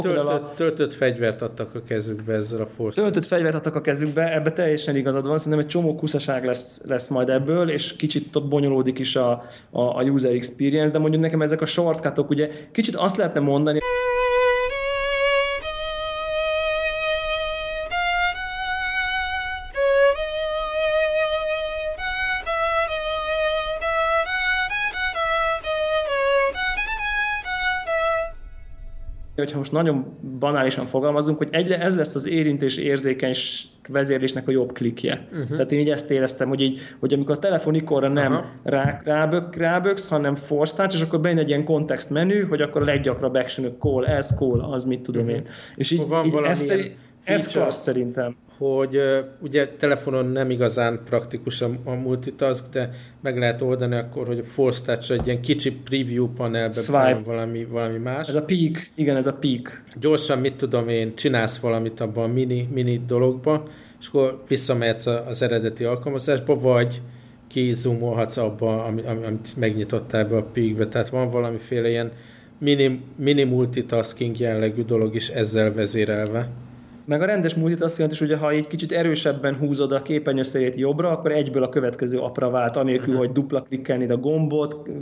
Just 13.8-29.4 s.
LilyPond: \new Staff \with { instrumentName = "violin" } { \time 4/4 \tempo 4 = 132 b'2 cis''2 | dis''1~ | dis''4 f''4 fis''2~ | fis''4 cis''4 dis''2~ |
dis''2 fis''4 e''4 | dis''2 e''4 fis''4 | gis''8 fis''8 e''4 dis''4 cis''4 | fis''8 gis''16 a''16 gis''4 fis''4 e''4 | }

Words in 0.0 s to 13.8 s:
Töltött, a... töltött fegyvert adtak a kezükbe ezzel a force Töltött fegyvert adtak a kezükbe, ebbe teljesen igazad van, szerintem egy csomó kuszaság lesz, lesz majd ebből, és kicsit ott bonyolódik is a, a, a user experience, de mondjuk nekem ezek a shortcutok, ugye kicsit azt lehetne mondani,